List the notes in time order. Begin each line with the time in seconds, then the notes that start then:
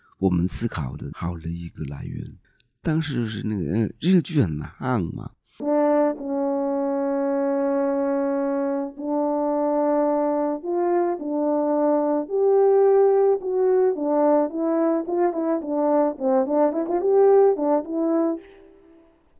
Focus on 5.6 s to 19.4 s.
5.60 D4
6.18 C#4
8.97 D4
10.63 F4
11.19 D4
12.28 G4
13.41 F#4
13.95 D4
14.49 E4
15.06 F4
15.32 E4
15.61 D4
16.18 C4
16.46 D4
16.72 E4
16.88 F4
17.00 G4
17.56 D4
17.84 E4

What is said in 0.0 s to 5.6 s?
我们思考的好的一个来源。当时是那个日剧很夯嘛，